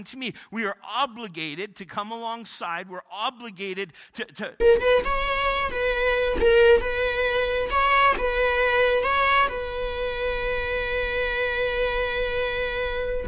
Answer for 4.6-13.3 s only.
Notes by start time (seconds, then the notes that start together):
4.60 A#4
4.80 B4
5.04 C#5
5.71 B4
6.40 A#4
6.80 B4
7.70 C#5
8.18 B4
9.03 C#5
9.48 B4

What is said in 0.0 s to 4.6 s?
and to me. We are obligated to come alongside. We're obligated to, to,